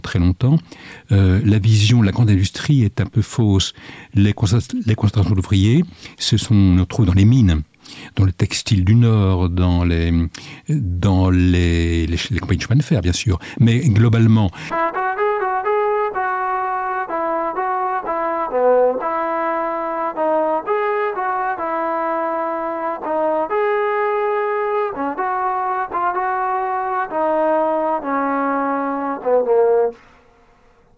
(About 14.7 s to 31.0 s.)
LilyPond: \new Staff \with { instrumentName = "trombone" } { \time 4/4 \tempo 4 = 126 e'8 fis'8 gis'8 fis'8 gis'4 fis'4~ | fis'4 e'4 fis'4 e'4 | b4 e'2~ e'8 dis'8~ | dis'8 gis'4 fis'4 e'4.~ |
e'4. dis'4 gis'4.~ | gis'4. cis'8 fis'4. f'8 | fis'2 dis'2 | cis'2~ cis'8 b8 ais4 | }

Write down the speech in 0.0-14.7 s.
très longtemps, euh, la vision de la grande industrie est un peu fausse. Les, les concentrations d'ouvriers, ce sont, on trouve dans les mines dans le textile du Nord, dans les, dans les, les, les compagnies de chemin de fer, bien sûr. Mais globalement,